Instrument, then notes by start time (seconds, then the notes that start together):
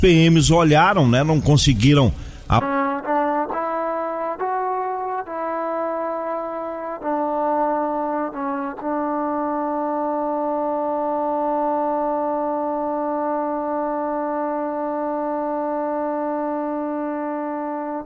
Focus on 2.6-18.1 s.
trombone
2.60 C#4
3.04 D4
3.53 E4
4.38 F#4
5.26 E4
7.01 D4
8.32 C#4
8.80 D4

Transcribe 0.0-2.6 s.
PMs olharam, né? Não conseguiram a